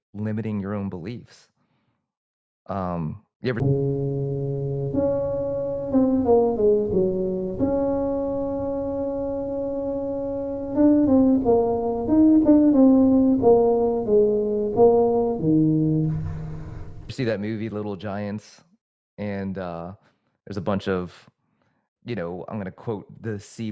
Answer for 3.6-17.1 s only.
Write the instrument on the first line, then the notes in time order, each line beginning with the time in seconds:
tuba
3.60 C#3
4.93 C#4
5.91 C4
6.25 A#3
6.56 G#3
6.92 F#3
7.59 C#4
10.75 D4
11.06 C4
11.45 A#3
12.07 D#4
12.45 D4
12.72 C4
13.42 A#3
14.05 G#3
14.75 A#3
15.39 D#3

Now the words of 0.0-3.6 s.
limiting your own beliefs. Um, you ever